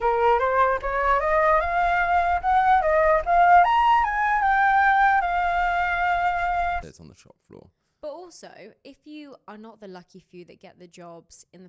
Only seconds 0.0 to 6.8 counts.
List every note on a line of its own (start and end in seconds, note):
0.00 0.39 A#4
0.39 0.79 C5
0.82 1.20 C#5
1.20 1.60 D#5
1.60 2.40 F5
2.41 2.81 F#5
2.81 3.21 D#5
3.25 3.64 F5
3.64 4.04 A#5
4.04 4.41 G#5
4.41 5.21 G5
5.21 6.82 F5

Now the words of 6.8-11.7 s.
those on the shop floor. But also, if you are not the lucky few that get the jobs in the